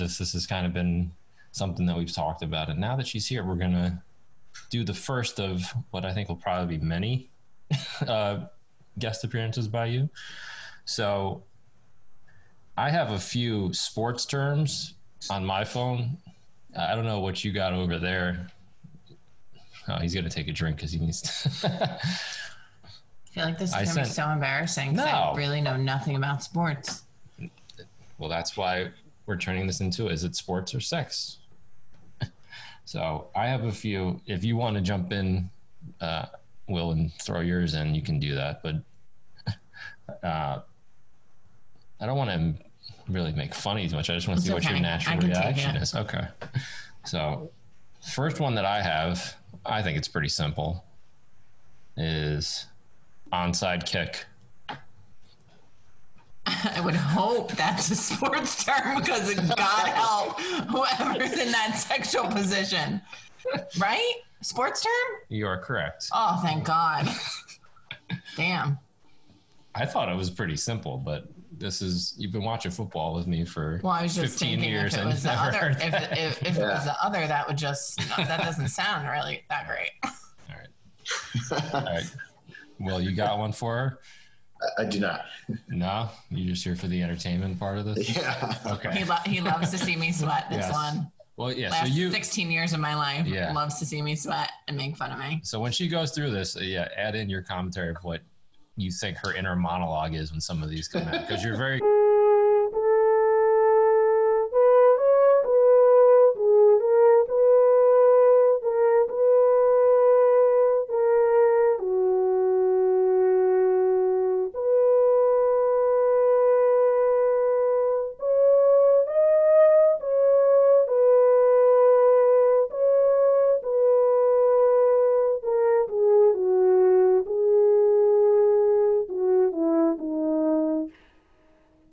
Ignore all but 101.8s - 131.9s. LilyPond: \new Staff \with { instrumentName = "horn" } { \time 4/4 \tempo 4 = 66 gis'4 a'2 b'8 cis''8 | b'4 gis'8 ais'8 b'4. ais'8 | b'2 ais'4 fis'4~ | fis'2 b'2~ |
b'2 cis''4 dis''4 | cis''4 b'2 cis''4 | b'2 ais'8 gis'8 fis'4 | gis'2 fis'8 e'8 dis'4 | }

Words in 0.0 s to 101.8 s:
this, this has kind of been something that we've talked about. And now that she's here, we're gonna do the first of what I think will probably be many uh, guest appearances by you. So I have a few sports terms on my phone. I don't know what you got over there. Oh, he's gonna take a drink because he needs. To I feel like this is I gonna be sent- so embarrassing. 'cause No. I really know nothing about sports. well, that's why we're turning this into is it sports or sex? so I have a few. If you want to jump in, uh, Will, and throw yours in, you can do that. But uh, I don't want to really make fun of you too much. I just want to It's see what your natural I can take reaction is. Okay. So, first one that I have, I think it's pretty simple, is onside kick. I would hope that's a sports term because God help whoever's in that sexual position. Right? Sports term? You are correct. Oh, thank God. Damn. I thought it was pretty simple, but this is you've been watching football with me for Well, I was just 15 thinking years if it and was the never other, heard if, that. if, if it Yeah. was the other, that would just that doesn't sound really that great. All right. All right. Well, you got one for her? I, I do not. No, you're just here for the entertainment part of this. Yeah. He Okay. lo- he loves to see me sweat. This Yes. one, Well, yeah. last So you. 16 years of my life, Yeah. loves to see me sweat and make fun of me. So when she goes through this, uh, yeah, add in your commentary of what you think her inner monologue is when some of these come out, because you're very